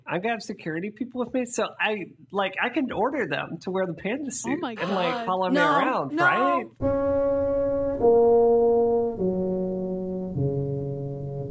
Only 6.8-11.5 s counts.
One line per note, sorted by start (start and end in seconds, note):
6.81 7.98 C#4
8.00 9.17 A#3
9.17 10.35 F#3
10.35 11.51 C#3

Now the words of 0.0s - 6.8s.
I got security people with me, so I like I can order them to wear the panda suit my and like God. follow me around, no, right?